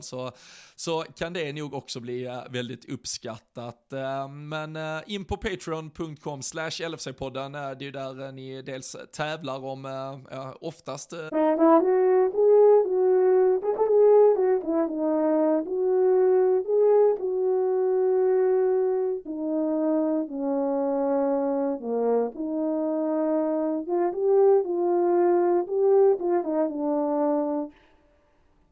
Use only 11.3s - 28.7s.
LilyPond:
\new Staff \with { instrumentName = "horn" } { \time 4/4 \tempo 4 = 117 dis'8 e'8 fis'4 gis'4 fis'4~ | fis'8 gis'16 a'16 gis'4 fis'8 e'8 dis'4~ | dis'8 fis'2 gis'4 fis'8~ | fis'2.~ fis'8 dis'8~ |
dis'4. cis'2~ cis'8~ | cis'8 ais4 dis'2~ dis'8~ | dis'8 f'8 g'4 f'2 | g'4 f'8 dis'8 d'2 | }